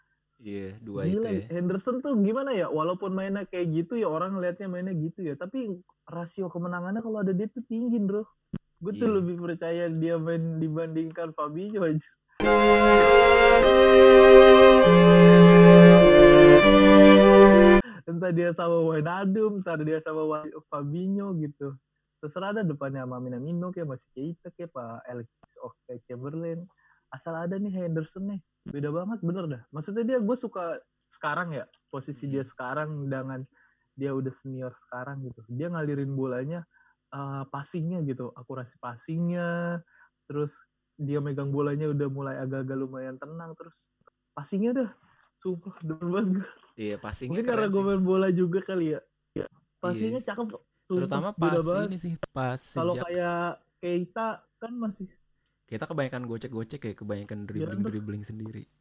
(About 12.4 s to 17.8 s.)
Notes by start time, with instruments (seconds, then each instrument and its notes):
12.40 cello G#3, viola G#4, violin C5 F5
13.02 cello A#3
13.62 cello C4, viola G4, violin D#5
14.81 cello F3, viola G#4, violin D5
16.01 cello D3, viola F4
16.61 cello G3, viola D4, violin B4
17.20 viola G4
17.52 viola F4